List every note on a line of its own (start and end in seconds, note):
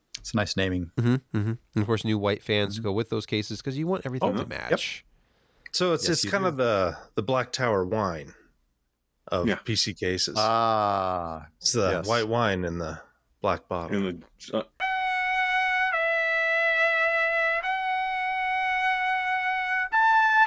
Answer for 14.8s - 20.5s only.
14.80 15.92 F#5
15.92 17.61 E5
17.62 19.89 F#5
19.91 20.46 A5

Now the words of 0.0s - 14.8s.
it's a nice naming. Mm-hmm, mm-hmm. And of course, new white fans go with those cases because you want everything Oh, to match. So it's Yes, it's kind do. of the the Black Tower wine of Yeah. PC cases. Ah, it's the yes. white wine in the black bottle. in the uh,